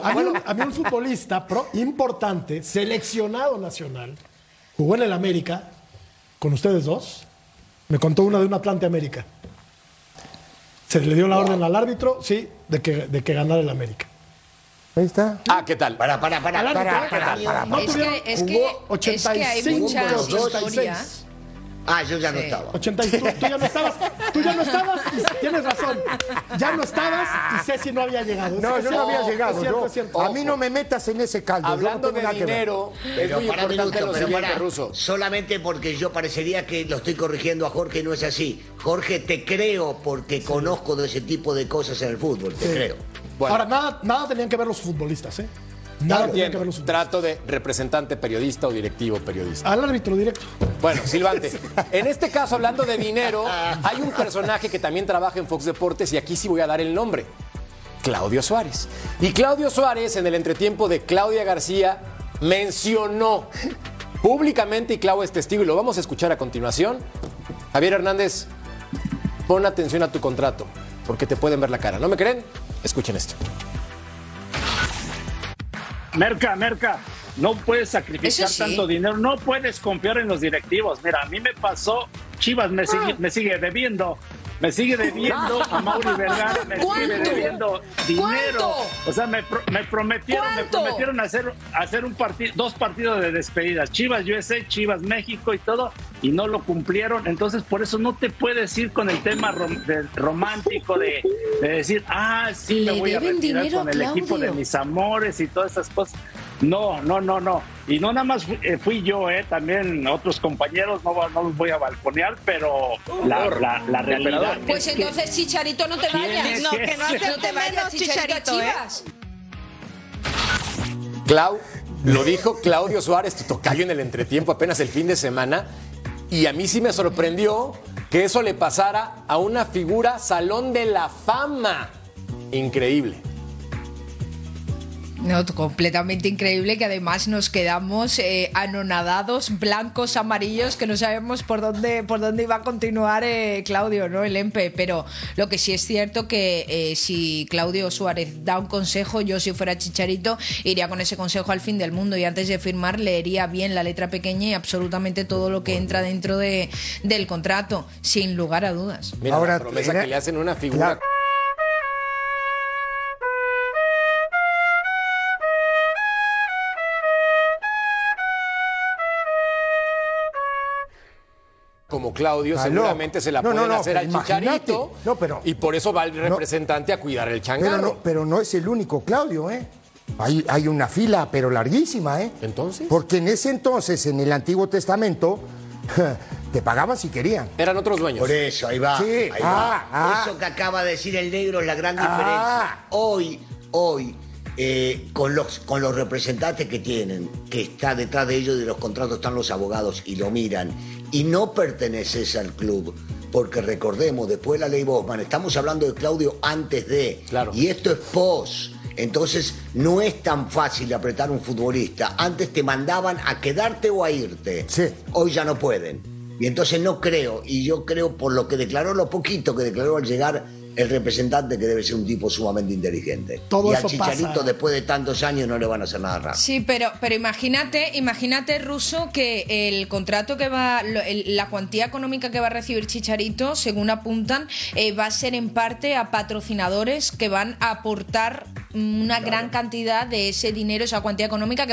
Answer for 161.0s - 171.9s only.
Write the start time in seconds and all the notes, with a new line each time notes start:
161.00 C#5
161.58 D#5
161.81 C#5
163.21 B4
163.73 D#5
164.32 F5
164.83 F#5
165.40 D#5
165.94 G#5
166.47 F#5
166.76 E5
167.02 D#5
167.61 G#5
168.17 F#5
168.97 E5
169.25 D#5
170.33 C#5